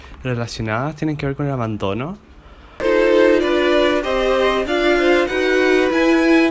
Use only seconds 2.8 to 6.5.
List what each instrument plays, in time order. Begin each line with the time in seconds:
2.80 cello D#4, viola F4, violin A4 C5
3.39 cello D4, violin B4 D5
4.02 cello C4, viola G4, violin C5 D#5
4.65 cello D4, viola F4, violin D5 F5
4.98 violin C5
5.26 cello D#4, viola F#4, violin B4 F#5
5.90 viola E4, cello E4, violin G#5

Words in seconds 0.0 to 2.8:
relacionadas, tienen que ver con el abandono,